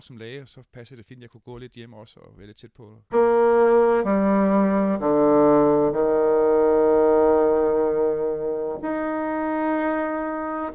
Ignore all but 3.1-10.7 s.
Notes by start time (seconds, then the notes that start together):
3.12 A#3
4.04 G3
4.99 D3
5.92 D#3
8.81 D#4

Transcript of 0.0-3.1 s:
som læge, og så passede det fint, jeg kunne gå lidt hjem også, og være lidt tæt på,